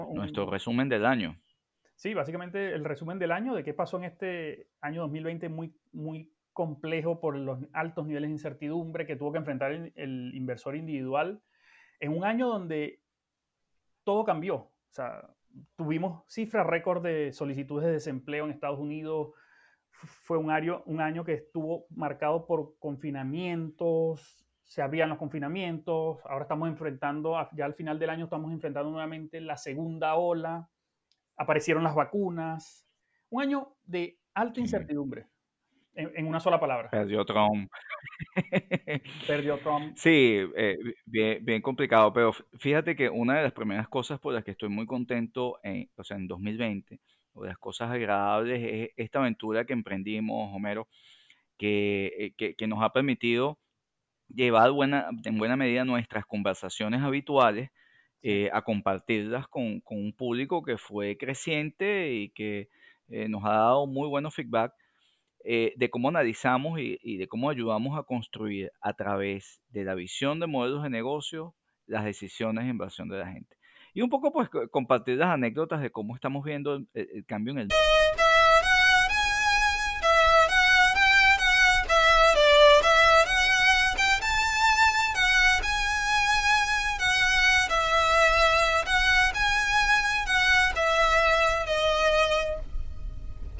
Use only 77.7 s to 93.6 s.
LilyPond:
\new Staff \with { instrumentName = "violin" } { \time 4/4 \tempo 4 = 129 dis''4 e''4 fis''4 gis''4~ | gis''4 e''4 fis''4 g''4 | fis''4 e''4 d''4 e''4 | fis''4. g''8 a''2 |
fis''4 gis''2. | fis''4. e''2~ e''8 | fis''4 gis''2 fis''4 | e''2 dis''2 | }